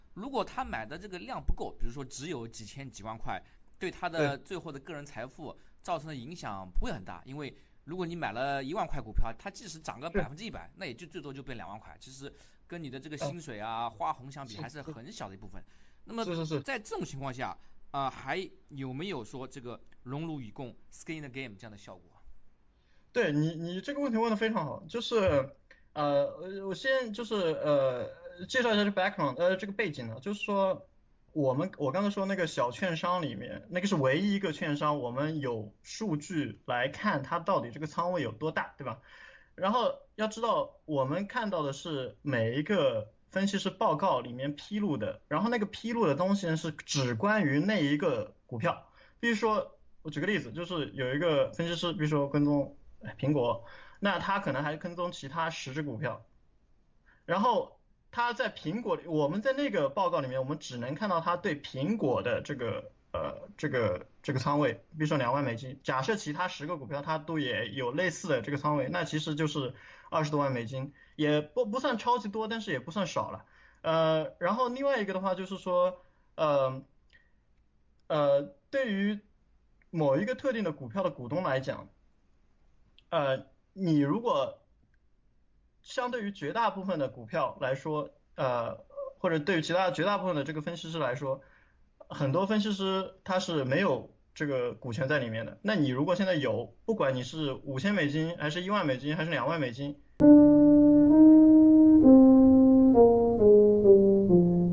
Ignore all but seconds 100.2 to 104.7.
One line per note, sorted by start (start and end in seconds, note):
100.20 101.09 D4
101.09 102.00 D#4
102.03 102.94 C4
102.94 103.38 A#3
103.38 103.83 G#3
103.83 104.28 G3
104.28 104.72 F3